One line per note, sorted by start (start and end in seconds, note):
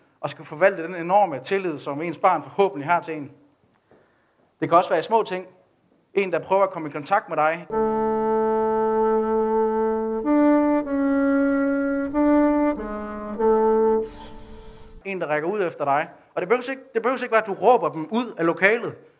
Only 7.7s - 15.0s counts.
7.70 10.22 A3
10.22 10.83 D4
10.83 12.10 C#4
12.12 12.75 D4
12.76 13.37 G#3
13.37 14.00 A3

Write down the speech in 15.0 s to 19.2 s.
En, der rækker ud efter dig. Og det behøver ikke, det behøver ikke være, at du råber dem ud af lokalet.